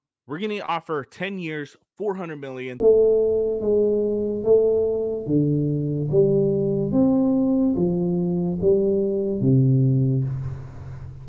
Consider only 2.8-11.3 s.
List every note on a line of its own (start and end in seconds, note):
2.80 3.60 A3
3.60 4.44 G#3
4.44 5.26 A3
5.26 6.09 D3
6.11 6.92 G3
6.92 7.75 C4
7.75 8.59 F3
8.61 9.41 G3
9.41 10.24 C3